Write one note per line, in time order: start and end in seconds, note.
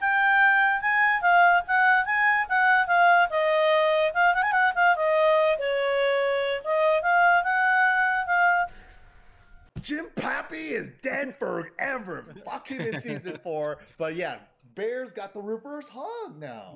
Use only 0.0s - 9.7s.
0.00 0.81 G5
0.81 1.21 G#5
1.21 1.62 F5
1.67 2.05 F#5
2.05 2.46 G#5
2.48 2.87 F#5
2.87 3.28 F5
3.29 4.12 D#5
4.13 4.34 F5
4.34 4.42 F#5
4.42 4.52 G#5
4.52 4.72 F#5
4.74 4.95 F5
4.95 5.57 D#5
5.58 6.61 C#5
6.64 7.02 D#5
7.02 7.43 F5
7.43 8.26 F#5
8.26 8.67 F5